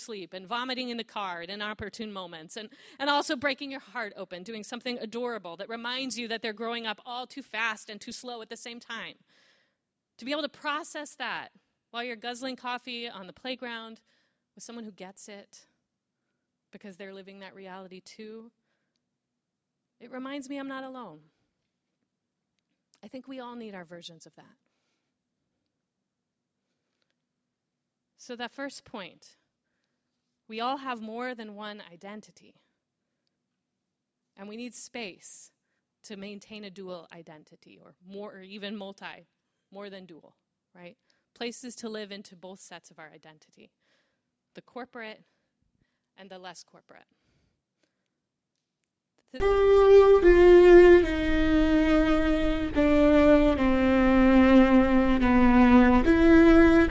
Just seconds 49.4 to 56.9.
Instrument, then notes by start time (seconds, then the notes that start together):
viola
49.40 G4
50.23 F4
51.03 D#4
52.75 D4
53.56 C4
55.20 B3
56.05 E4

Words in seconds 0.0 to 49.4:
sleep and vomiting in the car at inopportune moments, and, and also breaking your heart open, doing something adorable that reminds you that they're growing up all too fast and too slow at the same time. To be able to process that while you're guzzling coffee on the playground with someone who gets it because they're living that reality too, it reminds me I'm not alone. I think we all need our versions of that. So, that first point we all have more than one identity, and we need space to maintain a dual identity, or more, or even multi more than dual, right? Places to live into both sets of our identity the corporate and the less corporate. The,